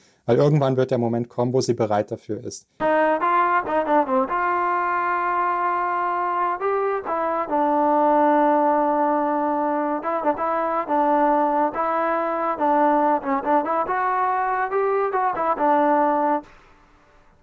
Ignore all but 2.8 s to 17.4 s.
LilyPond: \new Staff \with { instrumentName = "trombone" } { \time 4/4 \tempo 4 = 141 dis'4 f'4 dis'8 d'8 c'8 f'8~ | f'1~ | f'4 g'4 e'4 d'4~ | d'1~ |
d'4 e'8 d'16 e'4~ e'16 d'4~ | d'4 e'2 d'4~ | d'8 cis'8 d'8 e'8 fis'2 | g'4 fis'8 e'8 d'2 | }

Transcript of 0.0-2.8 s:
weil irgendwann wird der Moment kommen, wo sie bereit dafür ist.